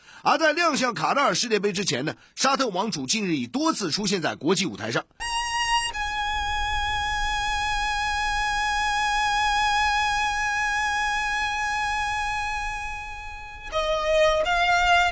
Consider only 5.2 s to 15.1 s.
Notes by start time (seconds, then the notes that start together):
5.20 A#5
5.93 G#5
13.72 D#5
14.45 F5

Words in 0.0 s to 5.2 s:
而在亮相卡塔尔世界杯之前呢，沙特王储近日已多次出现在国际舞台上。